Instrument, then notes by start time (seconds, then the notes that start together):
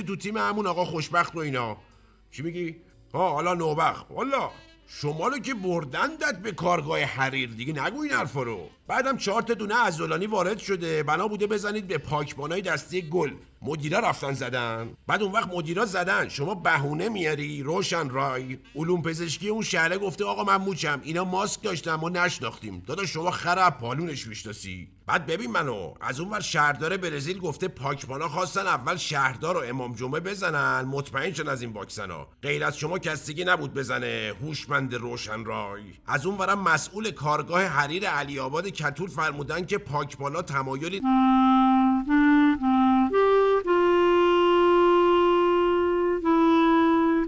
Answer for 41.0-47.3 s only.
clarinet
41.00 C4
42.05 D4
42.58 C4
43.10 G4
43.64 F4
46.21 E4